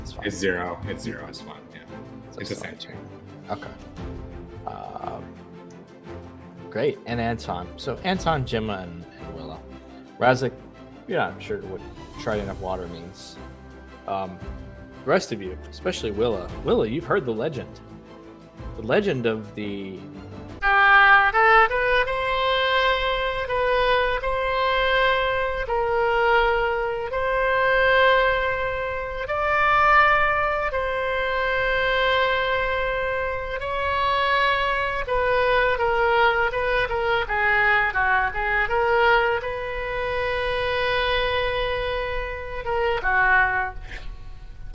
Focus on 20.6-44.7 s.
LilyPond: \new Staff \with { instrumentName = "oboe" } { \time 4/4 \tempo 4 = 83 g'4 a'8 b'8 c''2 | b'4 c''2 ais'4~ | ais'4 c''2. | d''2 c''2~ |
c''2 cis''2 | b'4 ais'4 b'8 ais'8 gis'4 | fis'8 gis'8 ais'4 b'2~ | b'2~ b'8 ais'8 fis'4 | }